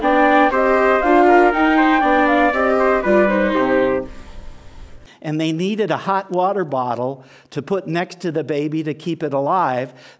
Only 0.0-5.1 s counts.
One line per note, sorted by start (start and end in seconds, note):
0.00 0.50 B3
0.00 0.51 D4
0.00 0.51 D5
0.00 0.52 G5
0.50 1.01 C4
0.50 1.01 G4
0.50 1.26 C5
0.50 1.01 D#5
1.01 1.53 D4
1.01 1.52 F4
1.01 1.51 F5
1.27 1.77 A#4
1.52 2.01 D#4
1.52 2.02 D#4
1.52 2.27 G5
1.77 2.00 C5
2.00 2.52 B3
2.00 2.51 D4
2.00 2.76 D5
2.27 2.52 F5
2.52 3.02 C4
2.52 3.03 G4
2.52 3.03 D#5
2.79 3.02 C5
3.02 3.55 G3
3.02 3.28 F4
3.02 3.52 B4
3.02 3.28 D5
3.28 4.04 D#4
3.28 4.04 C5
3.54 4.06 C3
3.54 4.05 G4